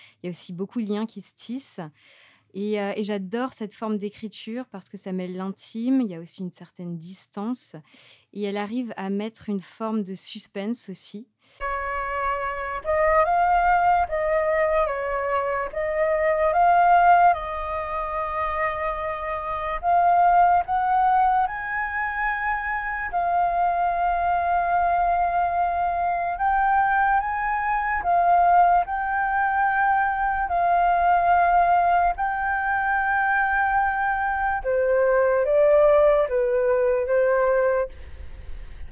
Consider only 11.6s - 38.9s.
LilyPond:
\new Staff \with { instrumentName = "flute" } { \time 4/4 \tempo 4 = 73 cis''4. dis''8 f''4 dis''4 | cis''4 dis''4 f''4 dis''4~ | dis''2 f''4 fis''4 | gis''2 f''2~ |
f''2 g''4 gis''4 | f''4 g''2 f''4~ | f''4 g''2. | c''4 d''4 b'4 c''4 | }